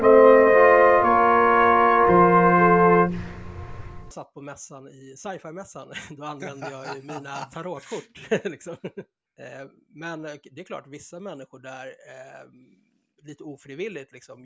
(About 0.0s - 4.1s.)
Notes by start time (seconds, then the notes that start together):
0.00 A3 C4 C5 D#5
0.52 F4
1.01 A#3 A#4 C#5
2.07 F3 C5
2.57 A4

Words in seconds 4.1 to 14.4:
satt på mässan i sci-fi-mässan, då använde jag ju mina tarotkort. liksom. Eh, Men eh, det är klart, vissa människor där, eh, lite ofrivilligt liksom,